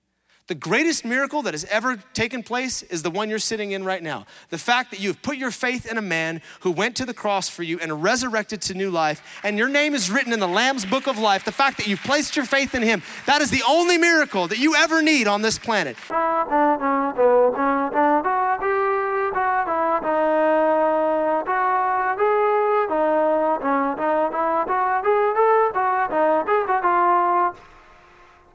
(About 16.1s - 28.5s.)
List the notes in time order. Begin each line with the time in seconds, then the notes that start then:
16.10 E4
16.49 D4
16.79 C#4
17.16 B3
17.55 C#4
17.92 D4
18.23 F#4
18.61 G4
19.34 F#4
19.66 E4
20.02 D#4
21.46 F#4
22.17 G#4
22.89 D#4
23.61 C#4
23.97 D#4
24.31 E4
24.67 F#4
25.03 G#4
25.35 A4
25.74 F#4
26.10 D#4
26.47 G#4
26.67 F#4
26.82 F4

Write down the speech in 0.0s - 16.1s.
The greatest miracle that has ever taken place is the one you're sitting in right now. The fact that you've put your faith in a man who went to the cross for you and resurrected to new life, and your name is written in the Lamb's book of life. The fact that you've placed your faith in him, that is the only miracle that you ever need on this planet.